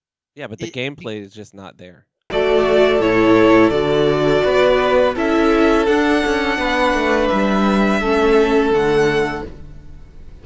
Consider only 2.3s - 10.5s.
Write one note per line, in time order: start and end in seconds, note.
2.30 2.99 A3
2.30 3.01 F#4
2.30 4.44 A4
2.30 3.01 D5
2.99 3.70 A2
2.99 3.72 E4
2.99 3.70 C#5
3.70 4.42 D3
3.70 5.15 F#4
3.70 5.13 D5
4.44 5.16 B3
4.44 5.15 B4
5.15 5.87 C#4
5.15 5.86 E4
5.15 6.58 A4
5.15 5.86 E5
5.86 6.23 D4
5.86 8.03 D4
5.86 7.27 F#5
6.25 6.58 C#4
6.58 6.93 B3
6.58 8.00 B4
6.93 7.29 A3
7.27 8.00 G3
7.27 8.70 E5
8.00 8.70 A3
8.00 8.73 C#4
8.00 9.43 A4
8.70 9.42 D3
8.70 9.44 A3
8.70 9.45 F#5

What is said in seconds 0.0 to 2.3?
yeah, but the It- gameplay is just not there.